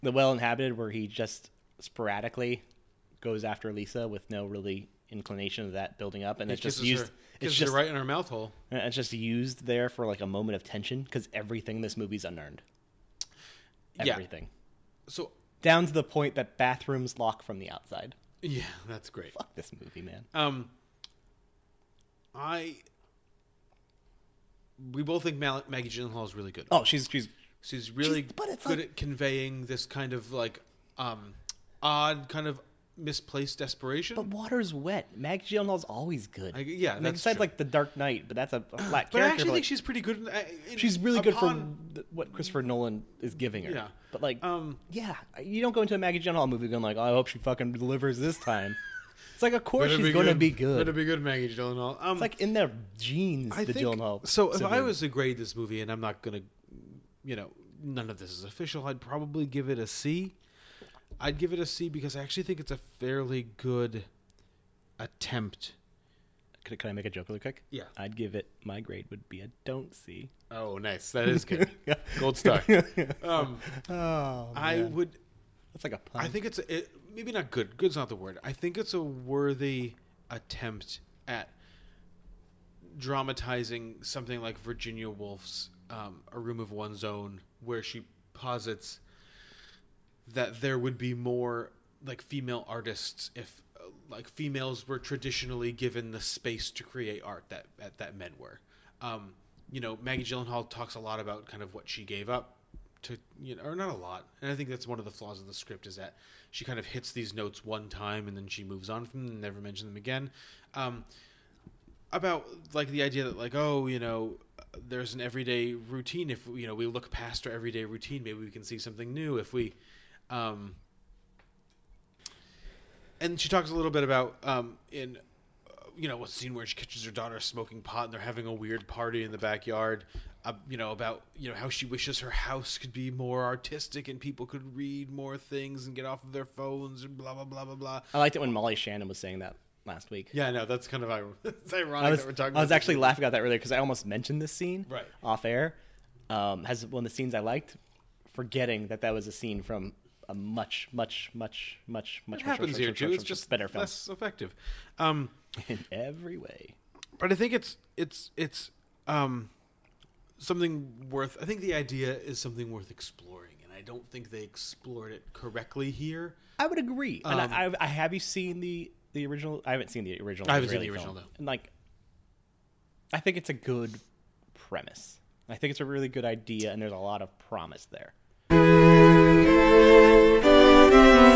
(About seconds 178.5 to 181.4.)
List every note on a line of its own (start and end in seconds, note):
178.50 179.44 E3
178.50 180.40 E4
178.50 179.46 G#4
178.50 179.45 B4
179.45 180.41 A3
179.45 180.42 A4
179.45 180.41 C5
180.41 180.89 B3
180.41 180.91 D4
180.41 181.36 G4
180.41 180.91 D5
180.90 181.36 C4
180.90 181.13 C4
180.90 181.36 E5
181.13 181.36 B3